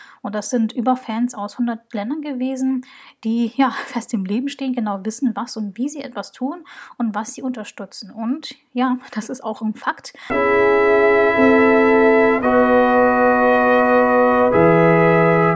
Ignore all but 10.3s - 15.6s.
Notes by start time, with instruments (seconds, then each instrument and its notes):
10.30 tuba C#4, trombone E4, horn G#4, trumpet E5
11.34 tuba C4, horn A4
12.41 tuba B3, trombone F#4, horn B4, trumpet D#5
14.51 tuba E3, trombone G#4, trumpet E5